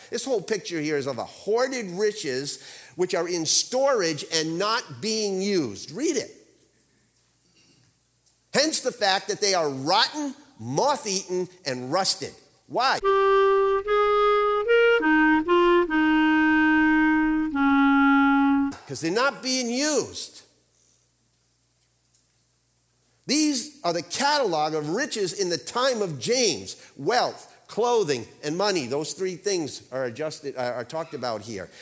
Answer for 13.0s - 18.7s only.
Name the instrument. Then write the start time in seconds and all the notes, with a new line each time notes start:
clarinet
13.02 G4
13.84 G#4
14.65 A#4
15.00 D#4
15.45 F4
15.87 D#4
17.51 C#4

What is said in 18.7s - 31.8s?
Because they're not being used. These are the catalog of riches in the time of James wealth, clothing, and money. Those three things are, adjusted, are talked about here.